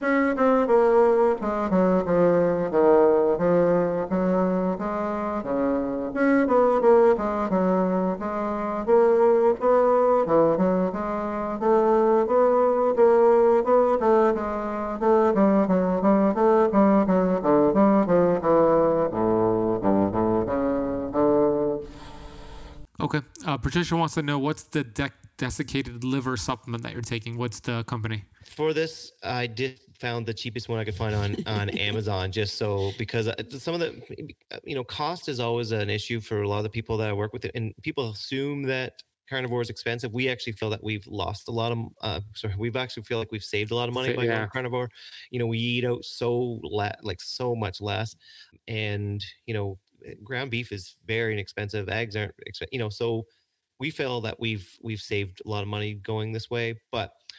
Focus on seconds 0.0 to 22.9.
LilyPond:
\new Staff \with { instrumentName = "bassoon" } { \time 4/4 \tempo 4 = 88 cis'8 c'8 ais4 gis8 fis8 f4 | dis4 f4 fis4 gis4 | cis4 cis'8 b8 ais8 gis8 fis4 | gis4 ais4 b4 e8 fis8 |
gis4 a4 b4 ais4 | b8 a8 gis4 a8 g8 fis8 g8 | a8 g8 fis8 d8 g8 f8 e4 | a,4 g,8 a,8 cis4 d4 | }